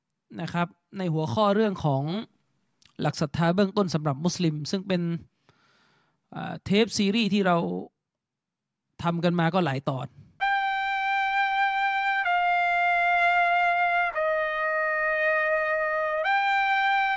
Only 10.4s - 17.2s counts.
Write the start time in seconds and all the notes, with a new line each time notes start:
10.40 G5
12.24 F5
14.14 D#5
16.24 G5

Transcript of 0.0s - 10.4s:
นะครับ ในหัวข้อเรื่องของหลักศรัทธาเบื้องต้นสำหรับมุสลิม ซึ่งเป็นเทปซีรีส์ที่เราทำกันมาก็หลายตอน